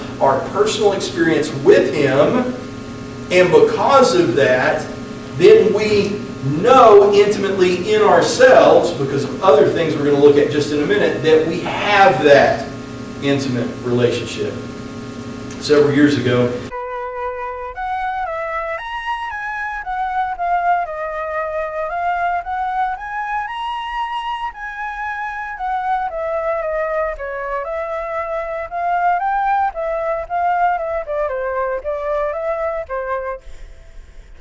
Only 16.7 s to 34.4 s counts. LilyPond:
\new Staff \with { instrumentName = "flute" } { \time 4/4 \tempo 4 = 115 b'2 fis''4 e''4 | ais''4 gis''4 fis''4 f''4 | dis''2 f''4 fis''4 | gis''4 ais''2 gis''4~ |
gis''4 fis''4 e''4 dis''4 | cis''4 e''2 f''4 | g''4 e''4 f''4 e''8 d''8 | c''4 d''4 e''4 c''4 | }